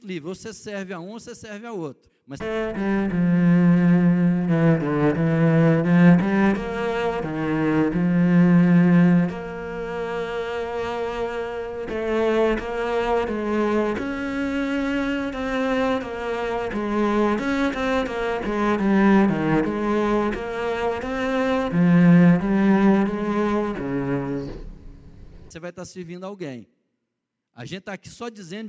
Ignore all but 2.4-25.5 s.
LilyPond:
\new Staff \with { instrumentName = "cello" } { \time 4/4 \tempo 4 = 87 a8 g8 f2 e8 d8 | e4 f8 g8 ais4 dis4 | f2 ais2~ | ais4.~ ais16 a4 ais4 gis16~ |
gis8. cis'2 c'4 ais16~ | ais8. gis4 cis'8 c'8 ais8 gis8 g16~ | g8 dis8 gis4 ais4 c'4 | f4 g4 gis4 cis4 | }